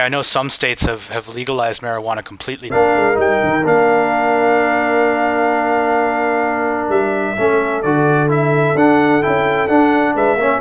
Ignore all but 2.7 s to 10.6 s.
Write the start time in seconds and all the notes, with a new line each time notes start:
2.70 A#3 D4 A#4 F5
2.95 G#3
3.14 G3 D#4 G5
3.43 D#3
3.64 A#3 D4 F5
6.88 G3 E5
7.36 A3 C#4 A4
7.82 D3 F#4 D5
8.28 E4 E5
8.75 D4 F#5
9.21 C#4 E4 G5
9.67 D4 F#5
10.14 G#3 B4 E5
10.35 A#3 C#4 C#5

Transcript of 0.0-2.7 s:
i know some states have, have legalized marijuana completely